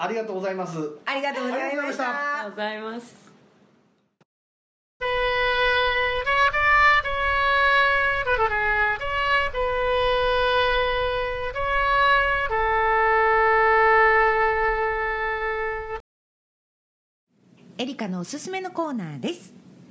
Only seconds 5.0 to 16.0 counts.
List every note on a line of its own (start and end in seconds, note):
5.00 6.25 B4
6.25 6.50 C#5
6.52 7.02 D5
7.03 8.25 C#5
8.25 8.38 B4
8.38 8.49 A4
8.49 8.99 G#4
8.99 9.49 C#5
9.53 11.53 B4
11.54 12.49 C#5
12.49 15.99 A4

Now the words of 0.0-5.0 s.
ありがとうございます。ありがとうございました。ありがとうございます